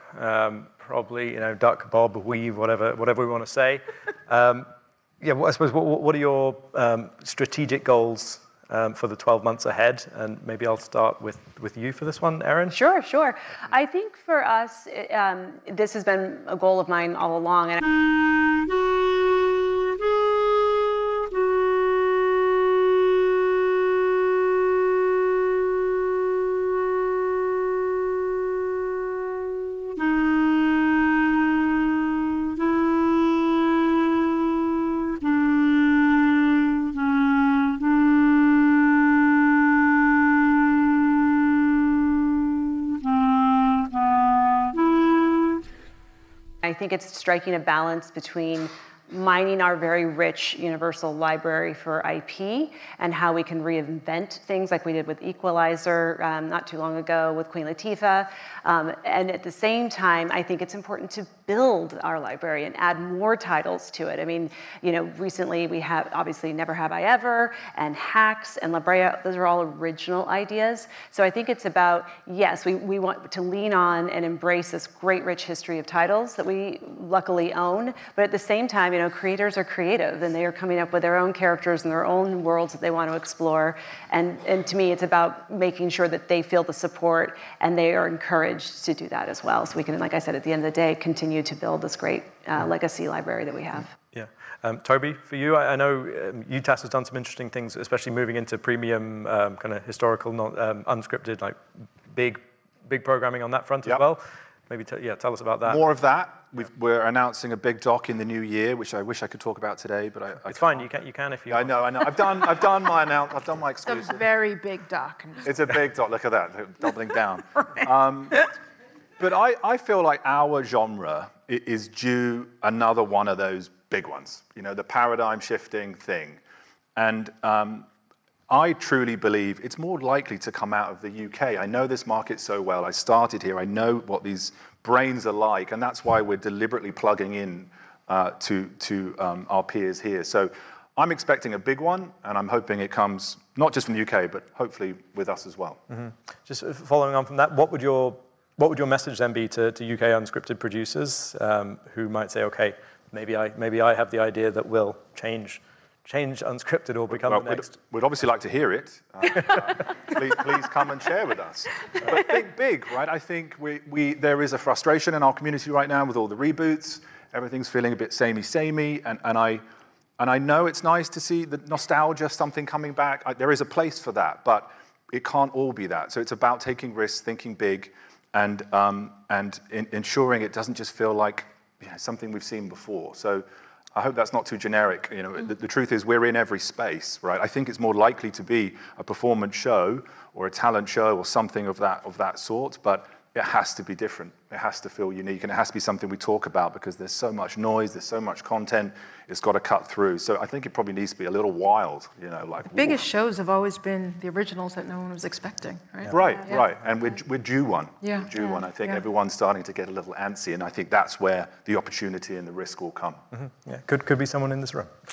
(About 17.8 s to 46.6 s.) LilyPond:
\new Staff \with { instrumentName = "clarinet" } { \time 4/4 \tempo 4 = 69 dis'4 fis'4. gis'4. | fis'1~ | fis'1~ | fis'2 dis'2~ |
dis'4 e'2. | d'2 cis'4 d'4~ | d'1~ | d'4 c'4 b4 e'4 | }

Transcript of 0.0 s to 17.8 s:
um, probably, you know, duck, bob, weave, whatever, whatever we want to say. Um, yeah, well, I suppose, what, what, are your um, strategic goals um, for the 12 months ahead. And maybe I'll start with, with you for this one, Erin. Sure, sure. I think for us, um, this has been a goal of mine all along, and